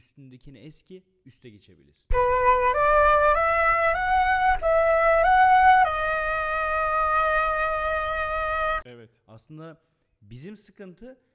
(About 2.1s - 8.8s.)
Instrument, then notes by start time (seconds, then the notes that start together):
flute
2.12 B4
2.73 D5
3.34 E5
3.94 F#5
4.61 E5
5.23 F#5
5.84 D#5